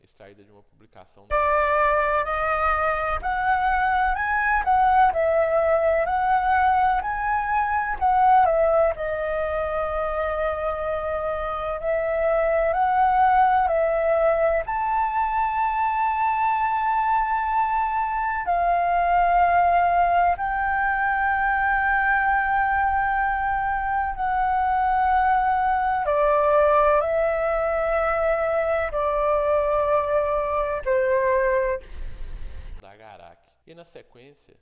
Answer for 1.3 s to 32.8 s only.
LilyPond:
\new Staff \with { instrumentName = "flute" } { \time 4/4 \tempo 4 = 63 d''4 dis''4 fis''4 gis''8 fis''8 | e''4 fis''4 gis''4 fis''8 e''8 | dis''2. e''4 | fis''4 e''4 a''2~ |
a''2 f''2 | g''1 | fis''2 d''4 e''4~ | e''4 d''2 c''4 | }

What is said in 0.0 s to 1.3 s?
extraída de uma publicação